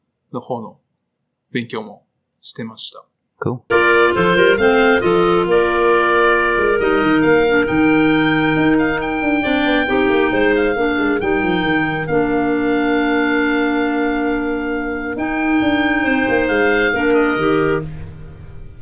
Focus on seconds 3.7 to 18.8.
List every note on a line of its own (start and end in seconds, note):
3.70 4.13 A#3
3.70 4.56 F4
3.70 4.11 A#4
3.70 4.14 D5
4.14 4.36 F3
4.14 4.36 A4
4.14 4.57 C5
4.36 4.57 G3
4.36 4.58 A#4
4.57 5.01 A3
4.57 4.99 C4
4.57 5.02 C5
4.57 5.01 F5
4.99 5.46 F3
4.99 6.76 F4
4.99 5.46 A4
4.99 5.45 D#5
5.46 6.56 A#3
5.46 9.42 A#4
5.46 6.79 D5
6.57 6.79 G#3
6.79 7.02 G3
6.79 7.46 D#4
6.79 7.21 D#5
7.02 7.23 D#3
7.21 7.67 A#3
7.21 7.65 F5
7.47 7.65 D4
7.65 8.56 D#3
7.65 9.41 D#4
7.65 8.77 G5
8.56 9.22 D#4
8.78 9.00 F5
9.00 10.55 G5
9.22 9.44 D4
9.42 9.65 C4
9.42 9.86 D4
9.42 9.86 D5
9.65 9.87 B3
9.86 10.08 C4
9.86 10.74 D#4
9.86 10.31 G4
10.08 10.30 A#3
10.32 10.75 G#3
10.32 10.75 C5
10.55 11.20 F5
10.75 10.97 A#3
10.75 11.20 D4
10.75 16.03 A#4
10.98 11.20 G#3
11.20 11.42 G3
11.20 12.08 D#4
11.20 12.07 G5
11.42 11.63 F3
11.63 12.07 D#3
12.07 15.16 A#3
12.07 15.17 D4
12.07 15.16 F5
15.16 15.60 D#4
15.16 16.94 D#4
15.16 16.47 G5
15.61 16.05 D4
16.03 16.27 C4
16.03 16.91 C5
16.28 16.48 A#3
16.47 16.92 G#3
16.47 17.14 F5
16.93 17.36 A#3
16.93 17.38 D4
16.93 17.82 A#4
17.14 17.80 D#5
17.36 17.80 D#3
17.36 17.82 G4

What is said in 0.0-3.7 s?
の方の勉強もしてました。Cool.